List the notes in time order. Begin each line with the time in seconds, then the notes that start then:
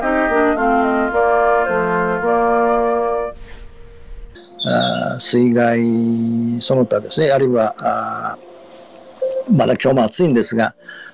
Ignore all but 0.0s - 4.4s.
0.00 C4 D#4 G4 D#5
0.28 A#3 D4
0.54 A3 C4 F4 F5
0.82 D#5
1.10 A#3 D5
1.64 F3 A3 C5
2.20 A#3 D5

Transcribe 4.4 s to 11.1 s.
あ水害その他ですね、あるいはまだ今日も暑いんですが、